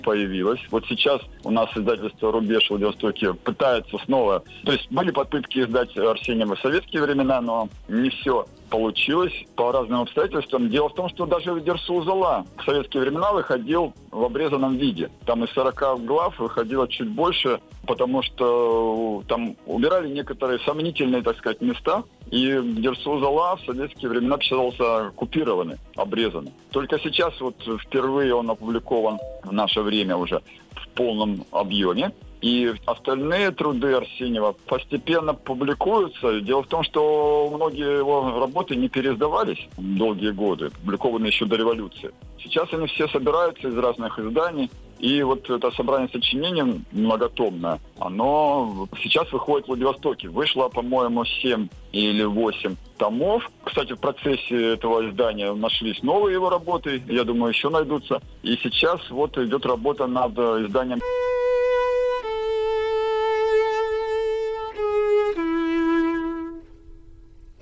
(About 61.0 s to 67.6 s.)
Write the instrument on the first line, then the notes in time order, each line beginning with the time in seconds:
violin
61.00 B4
62.22 A4
64.76 G#4
65.36 E4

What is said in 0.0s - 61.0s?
появилось. Вот сейчас у нас издательство «Рубеж» в Владивостоке пытается снова... То есть были попытки издать Арсеньева в советские времена, но не все получилось по разным обстоятельствам. Дело в том, что даже Дерсу Зала в советские времена выходил в обрезанном виде. Там из 40 глав выходило чуть больше, потому что там убирали некоторые сомнительные, так сказать, места. И Дерсу Зала в советские времена писался купированный, обрезанный. Только сейчас вот впервые он опубликован в наше время уже в полном объеме. И остальные труды Арсеньева постепенно публикуются. Дело в том, что многие его работы не переиздавались долгие годы, публикованы еще до революции. Сейчас они все собираются из разных изданий. И вот это собрание сочинений многотомное, оно сейчас выходит в Владивостоке. Вышло, по-моему, 7 или 8 томов. Кстати, в процессе этого издания нашлись новые его работы, я думаю, еще найдутся. И сейчас вот идет работа над изданием